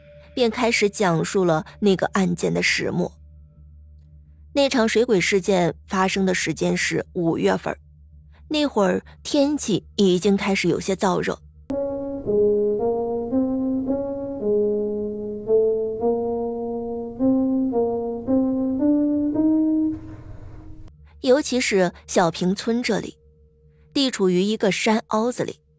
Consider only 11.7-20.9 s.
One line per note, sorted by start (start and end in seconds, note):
11.70 12.24 C#4
12.26 12.79 G#3
12.79 13.31 A#3
13.31 13.84 C4
13.86 14.40 C#4
14.40 15.46 G#3
15.46 15.99 A3
15.99 17.19 A#3
17.19 17.72 C4
17.72 18.26 A#3
18.26 18.79 C4
18.79 19.32 D4
19.34 19.88 D#4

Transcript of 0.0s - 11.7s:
便开始讲述了那个案件的始末。那场水鬼事件发生的时间是五月份，那会儿天气已经开始有些燥热，